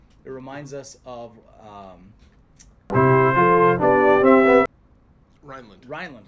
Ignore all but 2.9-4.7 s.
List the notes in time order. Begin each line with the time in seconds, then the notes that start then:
2.90 C3 E4 G4 C5
3.35 F3 F4 A4
3.77 B3 D4 G4 D5
4.21 C4 E5
4.45 B3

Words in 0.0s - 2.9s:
It reminds us of um,